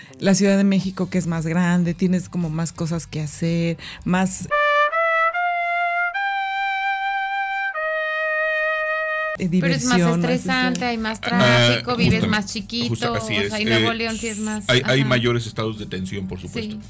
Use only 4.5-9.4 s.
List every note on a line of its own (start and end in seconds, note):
4.50 4.90 D5
4.91 5.31 E5
5.33 6.13 F5
6.13 7.74 G5
7.74 9.35 D#5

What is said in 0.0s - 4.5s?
la Ciudad de México que es más grande, tienes como más cosas que hacer, más